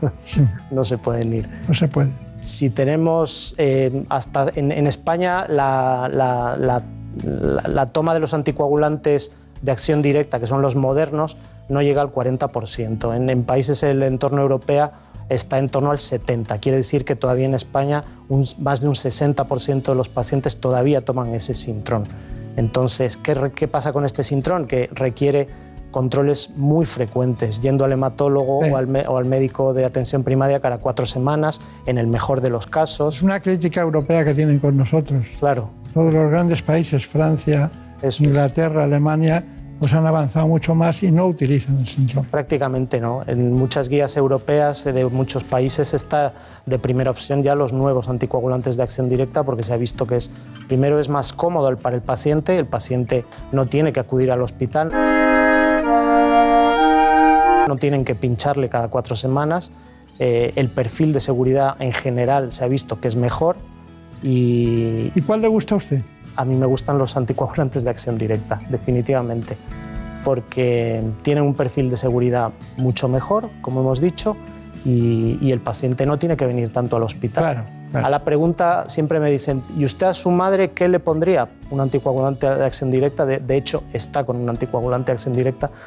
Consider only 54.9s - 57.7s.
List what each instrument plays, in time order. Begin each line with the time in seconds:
54.90 bassoon C4, clarinet D#4, oboe G#4, flute D#5
55.82 clarinet A#3, bassoon D4, oboe A#4, flute F5
56.75 clarinet D#4, bassoon D#4, flute G5
57.43 clarinet F4